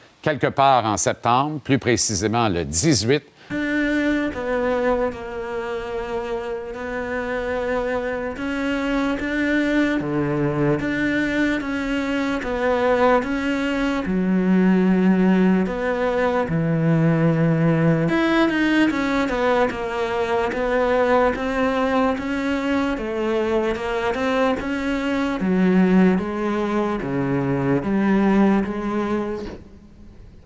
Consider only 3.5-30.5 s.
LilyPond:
\new Staff \with { instrumentName = "cello" } { \time 4/4 \tempo 4 = 74 d'4 b4 ais2 | b2 cis'4 d'4 | d4 d'4 cis'4 b4 | cis'4 fis2 b4 |
e2 e'8 dis'8 cis'8 b8 | ais4 b4 c'4 cis'4 | a4 ais8 c'8 cis'4 fis4 | gis4 cis4 g4 gis4 | }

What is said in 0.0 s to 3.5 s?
quelque part en septembre, plus précisément le 18,